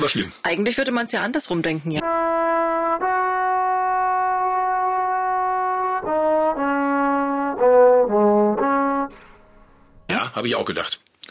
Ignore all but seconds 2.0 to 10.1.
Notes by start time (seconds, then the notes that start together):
2.00 E4
3.00 F#4
6.05 D#4
6.56 C#4
7.59 B3
8.07 G#3
8.59 C#4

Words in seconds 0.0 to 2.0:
war schlimm. Eigentlich würde man es ja andersrum denken, ja?